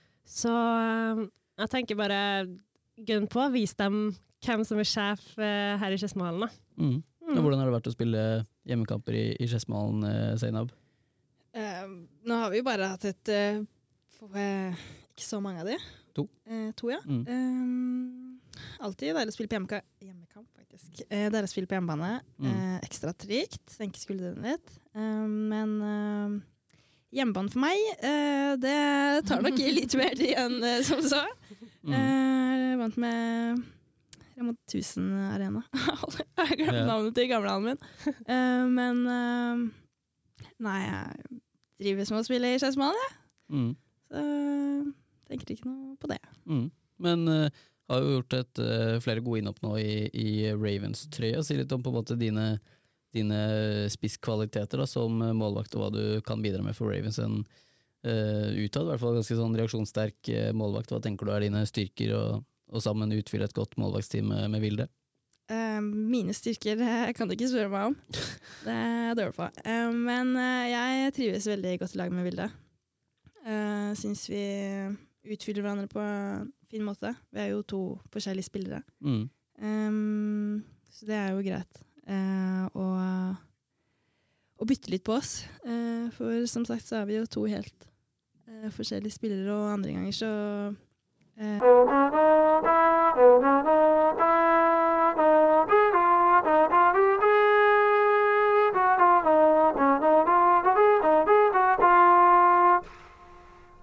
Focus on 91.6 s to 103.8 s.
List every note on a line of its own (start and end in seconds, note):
91.60 91.85 B3
91.89 92.12 C#4
92.12 92.63 D#4
92.65 93.15 E4
93.15 93.40 B3
93.40 93.64 C#4
93.64 94.15 D#4
94.19 95.16 E4
95.16 95.67 D#4
95.69 95.93 G#4
95.93 96.44 F4
96.44 96.70 D#4
96.71 96.94 F4
96.94 97.19 G4
97.20 98.73 G#4
98.73 98.98 F#4
98.98 99.23 F4
99.23 99.74 D#4
99.77 100.00 C#4
100.00 100.26 D#4
100.26 100.64 F4
100.64 100.75 F#4
100.75 101.01 G#4
101.02 101.26 D#4
101.26 101.52 G#4
101.53 101.78 F#4
101.81 102.82 F4